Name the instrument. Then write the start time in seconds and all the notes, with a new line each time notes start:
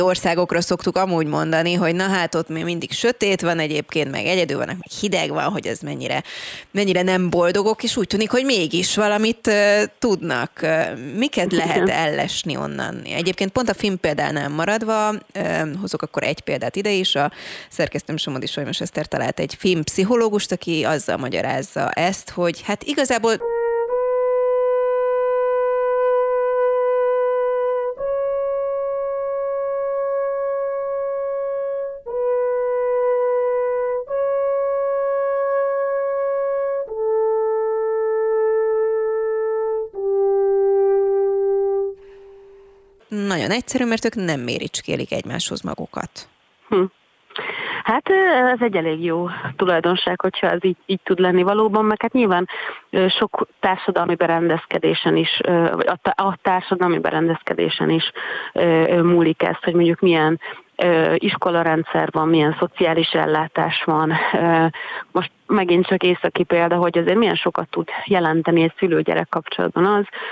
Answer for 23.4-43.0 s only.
horn
23.40 A#4
23.88 B4
27.97 C#5
32.06 B4
34.07 C#5
36.87 A4
39.93 G4